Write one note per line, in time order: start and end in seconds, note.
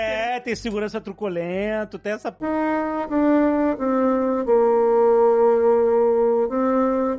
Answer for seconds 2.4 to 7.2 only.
2.40 3.08 D#4
3.08 3.77 D4
3.78 4.45 C4
4.45 6.48 A#3
6.48 7.17 C4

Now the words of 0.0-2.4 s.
É, tem segurança truculento, tem essa.